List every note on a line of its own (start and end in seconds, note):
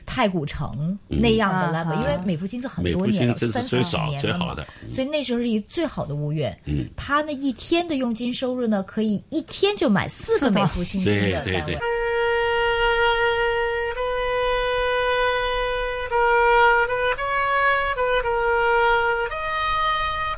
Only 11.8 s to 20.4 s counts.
11.80 13.94 A#4
13.95 16.10 B4
16.10 16.87 A#4
16.87 17.14 B4
17.17 17.96 C#5
17.96 18.23 B4
18.23 19.30 A#4
19.30 20.37 D#5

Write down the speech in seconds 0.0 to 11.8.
太古城那样的嗯。level，、因为美孚新村很多年了，三四十是最早年了嘛最好的，所以那时候是一个最好的屋苑。嗯，他那一天的佣金收入呢，可以一天就买四个美孚新村的对对对，的单位。